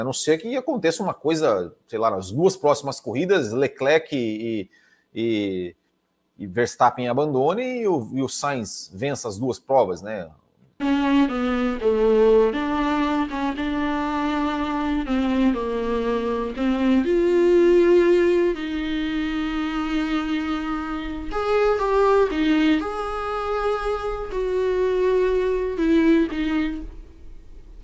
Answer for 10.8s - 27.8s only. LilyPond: \new Staff \with { instrumentName = "viola" } { \time 4/4 \tempo 4 = 120 cis'4 b4 a4. d'8~ | d'4 cis'8 d'2~ d'8~ | d'8 c'4 ais2 c'8~ | c'8 f'2. dis'8~ |
dis'1~ | dis'4 gis'4 g'4 dis'4 | gis'2. fis'4~ | fis'2 e'4 dis'4 | }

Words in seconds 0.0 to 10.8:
A não ser que aconteça uma coisa, sei lá, nas duas próximas corridas, Leclerc e, e, e Verstappen abandone e o, e o Sainz vença as duas provas, né?